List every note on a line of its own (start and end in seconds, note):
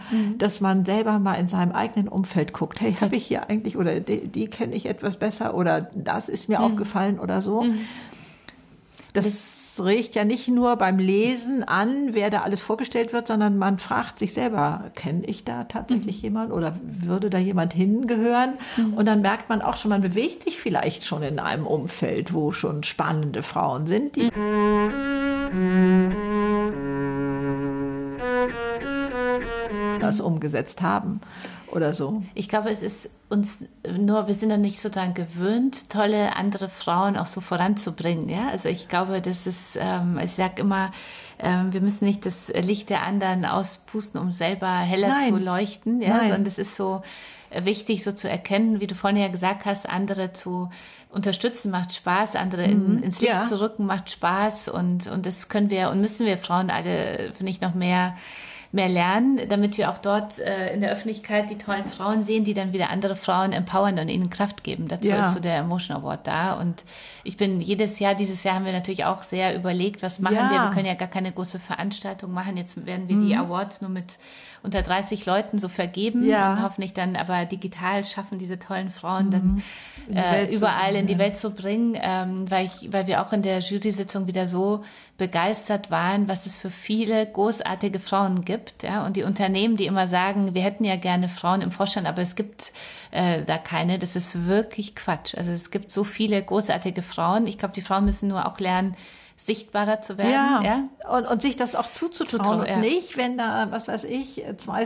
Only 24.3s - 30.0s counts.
24.34 24.90 G#3
24.90 25.50 C#4
25.51 26.11 F#3
26.12 26.72 G#3
26.72 28.19 C#3
28.19 28.49 B3
28.51 28.81 A#3
28.82 29.11 C#4
29.11 29.41 B3
29.43 29.70 A#3
29.70 30.00 G#3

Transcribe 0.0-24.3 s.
Mhm. Dass man selber mal in seinem eigenen Umfeld guckt, hey, habe ich hier eigentlich oder die, die kenne ich etwas besser oder das ist mir mhm. aufgefallen oder so. Das regt ja nicht nur beim Lesen an, wer da alles vorgestellt wird, sondern man fragt sich selber, kenne ich da tatsächlich mhm. jemand oder würde da jemand hingehören? Mhm. Und dann merkt man auch schon, man bewegt sich vielleicht schon in einem Umfeld, wo schon spannende Frauen sind, die mhm.